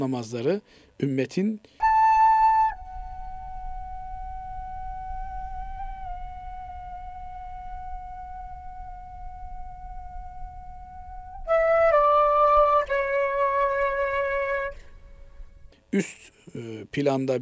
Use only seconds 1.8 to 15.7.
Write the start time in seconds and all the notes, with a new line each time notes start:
1.80 A5
2.71 F#5
11.46 E5
11.91 D5
12.88 C#5